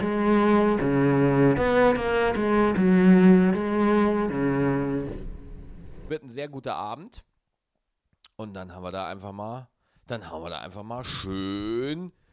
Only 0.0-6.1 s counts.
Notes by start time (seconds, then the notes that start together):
0.00 G#3
0.80 C#3
1.56 B3
1.95 A#3
2.35 G#3
2.76 F#3
3.53 G#3
4.29 C#3